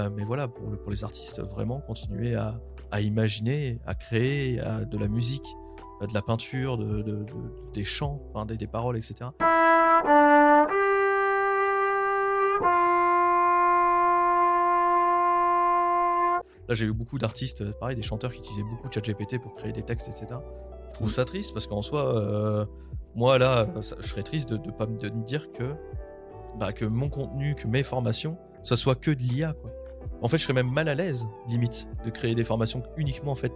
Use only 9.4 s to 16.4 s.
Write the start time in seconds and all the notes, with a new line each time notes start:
9.40 E4
10.04 D4
10.69 G4
12.62 F4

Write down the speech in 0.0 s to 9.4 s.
mais voilà, pour, les artistes, vraiment continuer à, à imaginer, à créer de la musique, de la peinture, de, des chants, enfin, des, des, paroles, etc.